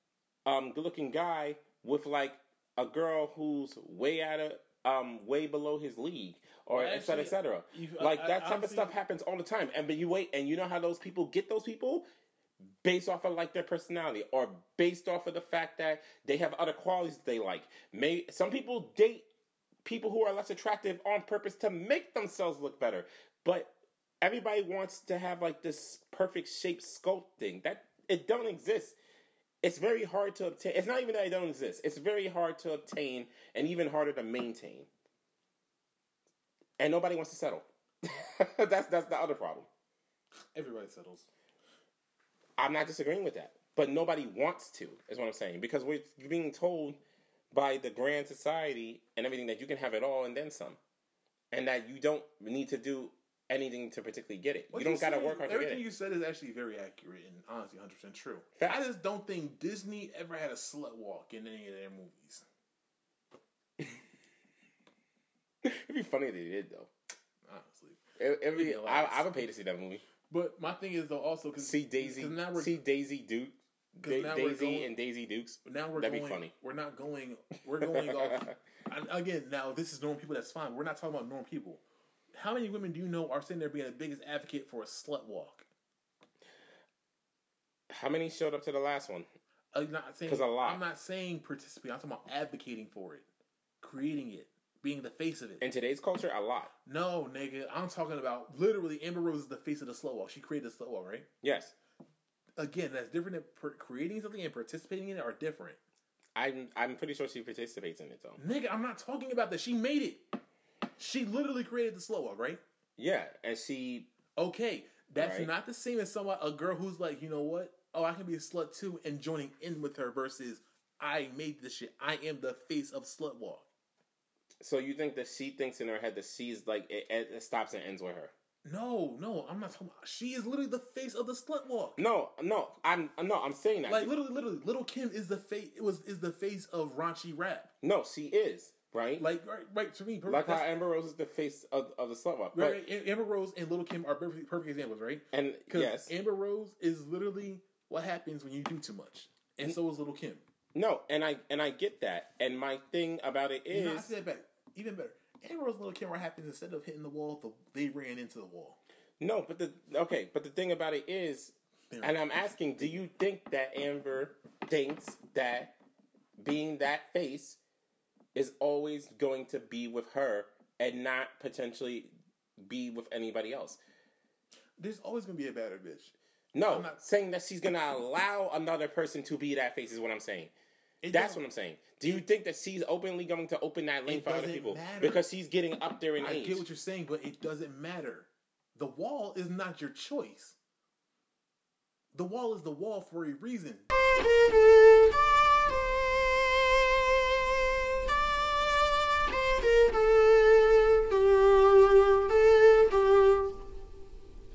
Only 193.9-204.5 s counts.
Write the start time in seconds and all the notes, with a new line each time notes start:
193.90 C5
194.24 A#4
194.51 A4
195.11 D5
195.69 C5
198.08 D5
199.31 C5
199.62 A#4
199.92 A4
201.10 G4
202.29 A4
202.91 G4